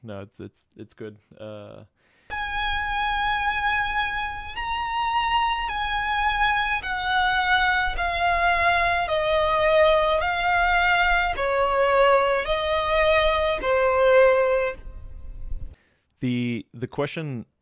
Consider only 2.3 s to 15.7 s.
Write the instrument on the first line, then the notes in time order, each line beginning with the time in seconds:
violin
2.30 G#5
4.55 A#5
5.69 G#5
6.82 F#5
7.97 F5
9.08 D#5
10.20 F5
11.36 C#5
12.45 D#5
13.61 C5